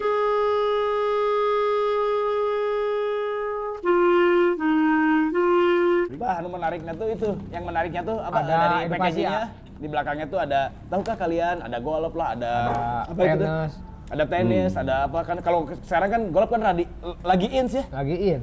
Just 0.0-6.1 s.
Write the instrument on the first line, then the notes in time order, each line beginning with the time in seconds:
clarinet
0.00 G#4
3.83 F4
4.56 D#4
5.31 F4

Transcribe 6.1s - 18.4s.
Bah, anu menariknya tuh itu. Yang menariknya tuh apa Ada dari edukasi, packagingnya ya? Di belakangnya tuh ada tahukah kalian ada golf lah, ada, Ada apa itu tuh? Ada tenis, Hmm. ada apa kan kalau sekarang kan golf kan lagi lagi ins ya. Lagi in.